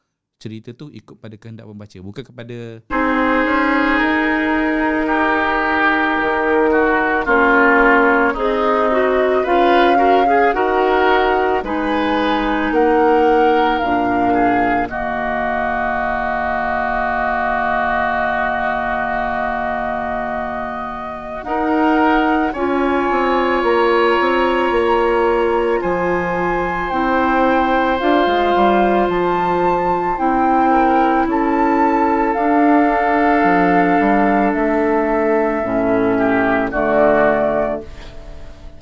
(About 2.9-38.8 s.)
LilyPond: <<
  \new Staff \with { instrumentName = "flute" } { \time 4/4 \tempo 4 = 55 c''4 ais'2. | cis''4 dis''4 f''4 fis''4 | gis''4 fis''4 f''4 dis''4~ | dis''1~ |
dis''4 fis''4 gis''4 ais''4~ | ais''4 gis''4 g''4 f''4 | a''4 g''4 a''4 f''4~ | f''4 e''2 d''4 | }
  \new Staff \with { instrumentName = "oboe" } { \time 4/4 gis'2 g'4. fis'8 | f'4 dis'4 b'8 ais'16 gis'16 ais'4 | b'4 ais'4. gis'8 fis'4~ | fis'1~ |
fis'4 ais'4 cis''2~ | cis''4 c''2.~ | c''4. ais'8 a'2~ | a'2~ a'8 g'8 fis'4 | }
  \new Staff \with { instrumentName = "clarinet" } { \time 4/4 dis'1 | cis'4 gis'8 fis'8 f'8 fis'16 gis'16 fis'4 | dis'2 d'4 ais4~ | ais1~ |
ais4 dis'4 f'2~ | f'2 e'4 f'4~ | f'4 e'2 d'4~ | d'2 cis'4 a4 | }
  \new Staff \with { instrumentName = "bassoon" } { \time 4/4 c'8 cis'8 dis'2 dis4 | ais4 c'4 cis'4 dis'4 | gis4 ais4 ais,4 dis4~ | dis1~ |
dis4 dis'4 cis'8 c'8 ais8 c'8 | ais4 f4 c'4 d'16 gis16 g8 | f4 c'4 cis'4 d'4 | f8 g8 a4 a,4 d4 | }
>>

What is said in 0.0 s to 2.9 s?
cerita tu ikut pada kehendak pembaca bukan kepada